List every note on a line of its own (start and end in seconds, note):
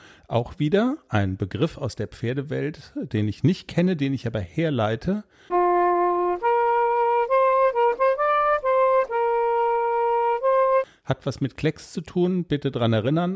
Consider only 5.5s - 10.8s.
5.50 6.38 F4
6.41 7.28 A#4
7.28 7.72 C5
7.72 7.94 A#4
7.98 8.16 C5
8.16 8.60 D5
8.62 9.07 C5
9.08 10.40 A#4
10.40 10.84 C5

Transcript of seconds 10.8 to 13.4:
Hat was mit Klecks zu tun. Bitte dran erinnern.